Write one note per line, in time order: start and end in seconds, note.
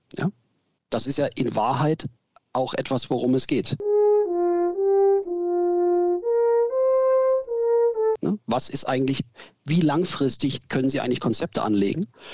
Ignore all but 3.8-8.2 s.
3.80 4.25 G#4
4.25 4.74 F4
4.74 5.23 G4
5.25 6.22 F4
6.22 6.69 A#4
6.69 7.42 C5
7.47 7.94 A#4
7.94 8.16 A4